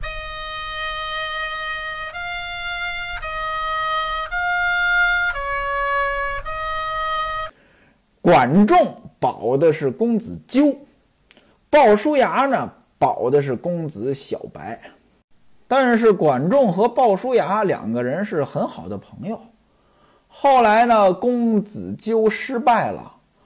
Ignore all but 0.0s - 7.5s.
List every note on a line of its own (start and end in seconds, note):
0.02 2.13 D#5
2.13 3.20 F5
3.21 4.29 D#5
4.31 5.33 F5
5.33 6.40 C#5
6.44 7.50 D#5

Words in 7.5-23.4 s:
管仲保的是公子纠，鲍叔牙呢保的是公子小白。但是管仲和鲍叔牙两个人是很好的朋友。后来呢，公子纠失败了，